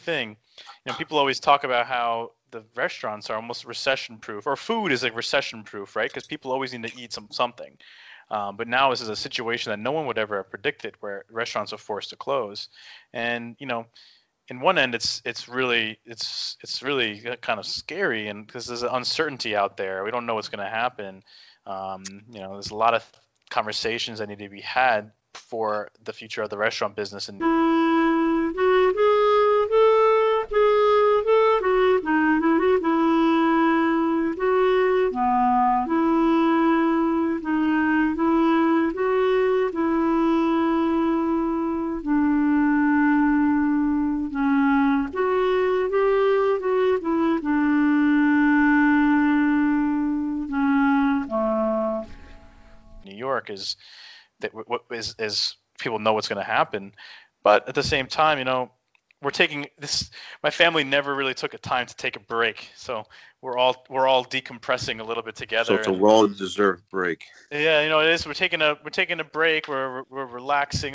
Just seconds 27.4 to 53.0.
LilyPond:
\new Staff \with { instrumentName = "clarinet" } { \time 4/4 \tempo 4 = 78 e'4. fis'8 gis'4 a'4 | gis'4 a'8 fis'8 dis'8 e'16 fis'16 e'4~ | e'4 fis'4 b4 e'4~ | e'4 dis'4 e'4 fis'4 |
e'2. d'4~ | d'2 cis'4 fis'4 | g'4 fis'8 e'8 d'2~ | d'2 cis'4 a4 | }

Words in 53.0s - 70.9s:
New York. Is that what is is people know what's going to happen, but at the same time, you know, we're taking this. My family never really took a time to take a break, so we're all we're all decompressing a little bit together. So it's a well-deserved break. yeah, you know it is. We're taking a we're taking a break. We're we're relaxing